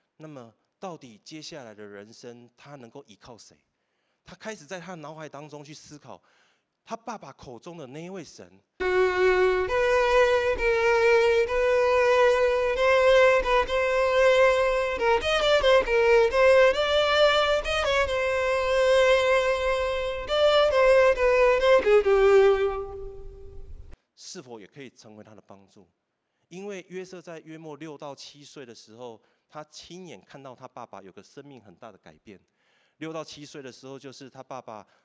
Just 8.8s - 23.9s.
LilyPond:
\new Staff \with { instrumentName = "violin" } { \time 4/4 \tempo 4 = 136 fis'2 b'2 | ais'2 b'2~ | b'4 c''4. b'8 c''4~ | c''2 ais'8 dis''8 d''8 c''8 |
ais'4 c''4 d''2 | dis''8 cis''8 c''2.~ | c''2 d''4 c''4 | b'4 c''8 gis'8 g'2 | }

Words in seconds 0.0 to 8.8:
那么，到底接下来的人生，他能够依靠谁？他开始在他脑海当中去思考，他爸爸口中的那一位神，